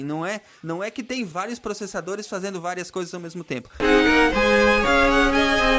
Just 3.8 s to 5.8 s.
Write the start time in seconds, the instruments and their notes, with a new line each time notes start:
3.80 cello C4, viola D#4, violin G#4 F#5
4.05 cello A#3, violin A#4
4.30 cello G#3, viola G#4, violin C5 G#5
4.80 violin C#5 F5
4.87 cello C#4
5.10 violin F#5
5.32 violin D#5 G#5
5.58 cello C4